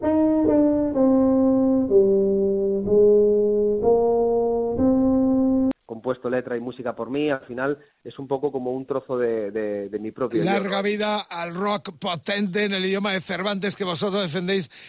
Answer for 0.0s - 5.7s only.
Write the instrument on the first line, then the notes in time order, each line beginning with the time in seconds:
tuba
0.02 D#4
0.47 D4
0.94 C4
1.89 G3
2.85 G#3
3.81 A#3
4.77 C4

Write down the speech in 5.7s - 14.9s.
compuesto letra y música por mí, al final es un poco como un trozo de, de, mi propio. Larga vida al rock potente en el idioma de Cervantes que vosotros defendéis